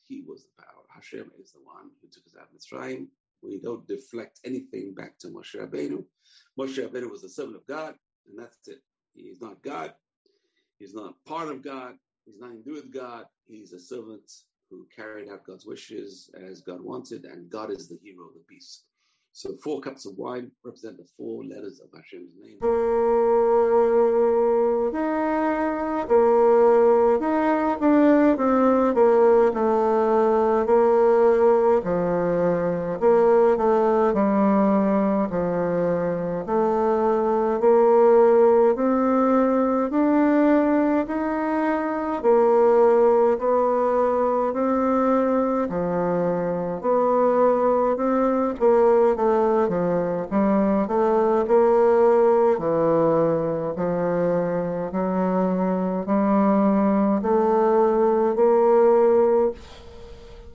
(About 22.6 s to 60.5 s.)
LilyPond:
\new Staff \with { instrumentName = "bassoon" } { \time 4/4 \tempo 4 = 52 ais2 dis'4 ais4 | dis'8 d'8 c'8 ais8 a4 ais4 | f4 ais8 a8 g4 f4 | a4 ais4 c'4 d'4 |
dis'4 ais4 b4 c'4 | f4 b4 c'8 ais8 a8 f8 | g8 a8 ais4 e4 f4 | fis4 g4 a4 ais4 | }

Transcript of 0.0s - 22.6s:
He was the power. Hashem is the one who took us out of Mitzrayim. We don't deflect anything back to Moshe Rabbeinu. Moshe Rabbeinu was the servant of God, and that's it. He's not God. He's not part of God. He's nothing to do with God. He's a servant who carried out God's wishes as God wanted, and God is the hero of the piece. So four cups of wine represent the four letters of Hashem's name.